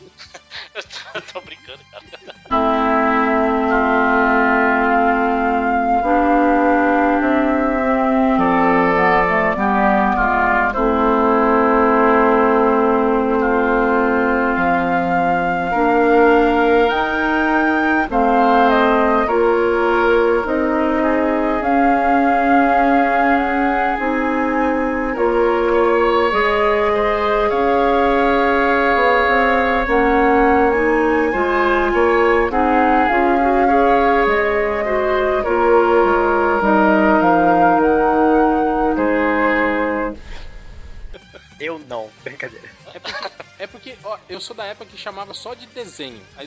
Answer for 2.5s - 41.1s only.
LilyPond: <<
  \new Staff \with { instrumentName = "flute" } { \time 4/4 \tempo 4 = 51 e''2 f''2 | e''4 d''2 c''4~ | c''2~ c''16 f''4.~ f''16~ | f''16 g''4 f''8 dis''8 cis''4 dis''8.~ |
dis''16 f''4. fis''8 gis''4 cis''8.~ | cis''16 dis''4 f''2 fis''8. | gis''4. fis''8 f''4 dis''4 | cis''4 dis''8 f''8 fis''4 c''4 | }
  \new Staff \with { instrumentName = "oboe" } { \time 4/4 e'4 f'2 g'4~ | g'4 a'4 g'8 f'8 e'4~ | e'4~ e'16 f'2 ais'8.~ | ais'4~ ais'16 c''4 ais'4. gis'16~ |
gis'2.~ gis'16 ais'8 cis''16~ | cis''8. c''8 cis''2~ cis''8.~ | cis''8 c''8 cis''8 gis'4 cis''4 c''8 | ais'2. gis'4 | }
  \new Staff \with { instrumentName = "clarinet" } { \time 4/4 c'2. d'4~ | d'8 c'4 b16 a16 b4 c'4~ | c'2.~ c'16 d'8.~ | d'16 dis'4 c'4 f'4 dis'8.~ |
dis'16 cis'2 dis'4 f'8.~ | f'16 gis'2. cis'8. | dis'8 f'4 dis'8 f'16 fis'16 gis'4 fis'8 | f'4 dis'2. | }
  \new Staff \with { instrumentName = "bassoon" } { \time 4/4 a2. b4 | c'4 f4 g8 gis8 a4~ | a2~ a16 f4 ais8.~ | ais16 dis'4 a4 ais4 c'8.~ |
c'16 cis'2 c'4 ais8.~ | ais16 gis4 cis'4~ cis'16 b16 c'8 ais8.~ | ais8 gis8 ais8 c'8 cis'4 gis4 | ais8 gis8 g8 f8 dis4 gis4 | }
>>